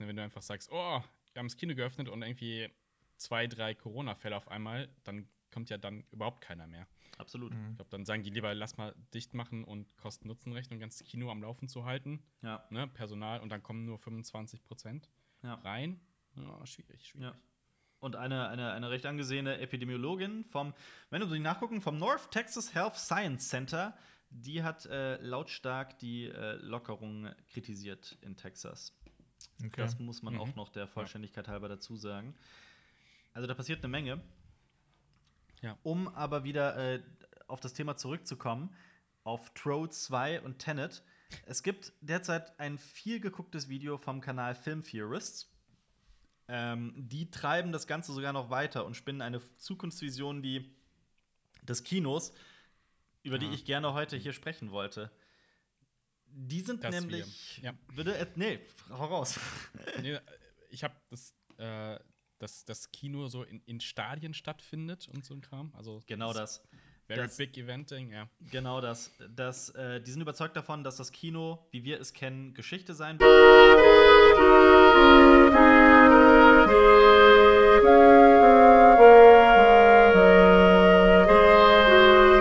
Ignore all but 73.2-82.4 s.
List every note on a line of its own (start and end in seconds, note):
73.20 74.36 D#3
73.20 73.76 F#4
73.20 73.76 A#4
73.20 77.83 D#5
73.76 74.37 G#4
73.76 74.34 B4
74.35 74.95 D#4
74.35 74.91 F#4
74.35 75.51 A#4
74.91 75.51 C#4
74.91 75.49 F4
75.51 76.65 C4
75.51 76.67 D#4
75.51 76.09 G#4
76.09 76.67 A#4
76.65 77.80 G#3
76.65 78.97 G#4
76.65 77.81 C5
77.81 78.39 C#4
77.81 81.27 C#5
77.81 80.13 F5
78.40 78.97 C4
78.97 79.55 A#3
78.97 81.26 A#4
79.55 80.12 G#3
80.13 81.27 F#3
80.13 82.40 D#5
81.26 82.40 G#3
81.26 81.83 G#4
81.26 82.40 C5
81.87 82.40 F#4